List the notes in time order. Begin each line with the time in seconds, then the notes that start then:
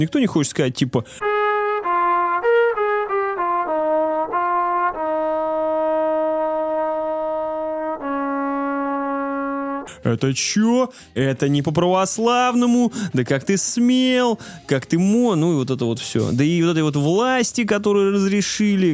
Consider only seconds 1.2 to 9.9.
1.21 G#4
1.83 F4
2.42 A#4
2.76 G#4
3.08 G4
3.37 F4
3.67 D#4
4.31 F4
4.94 D#4
8.00 C#4